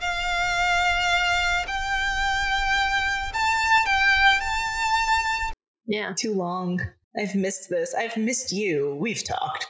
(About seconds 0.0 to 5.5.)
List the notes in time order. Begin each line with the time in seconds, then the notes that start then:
0.00 F5
1.67 G5
3.33 A5
3.85 G5
4.40 A5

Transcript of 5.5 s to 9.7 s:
yeah, Too long. I've missed this. I've missed you. We've talked,